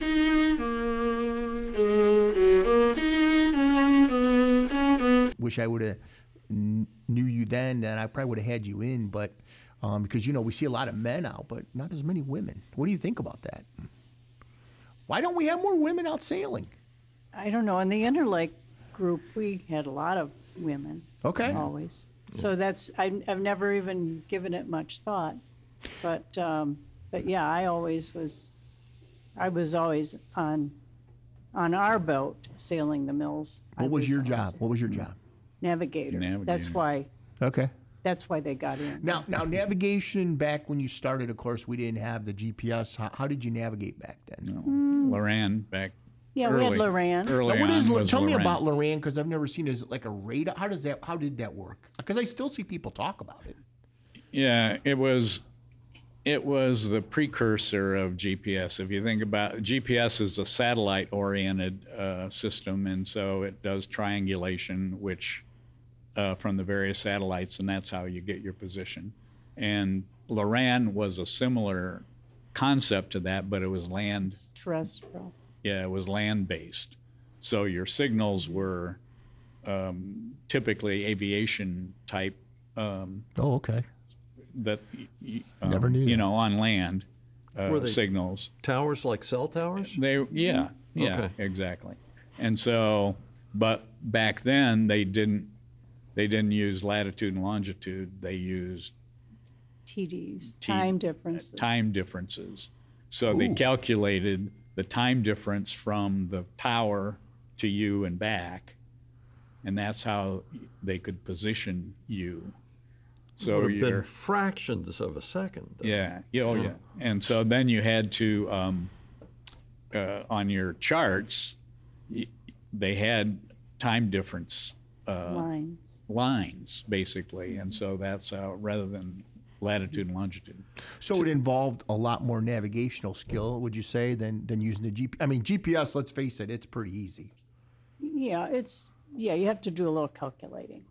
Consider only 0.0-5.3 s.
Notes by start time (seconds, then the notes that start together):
0.01 D#4
0.58 A#3
1.74 G#3
2.35 F#3
2.65 A#3
2.96 D#4
3.53 C#4
4.08 B3
4.70 C#4
4.99 B3